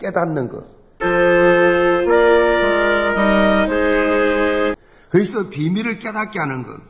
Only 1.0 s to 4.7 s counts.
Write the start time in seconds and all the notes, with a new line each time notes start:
1.00 F3 F4 A4 C5
2.04 A#3 A#4 D5
2.61 G#3
3.14 G3 D#4 D#5
3.67 G#3 G#4 C5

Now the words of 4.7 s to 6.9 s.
그리스도 비밀을 깨닫게 하는 것.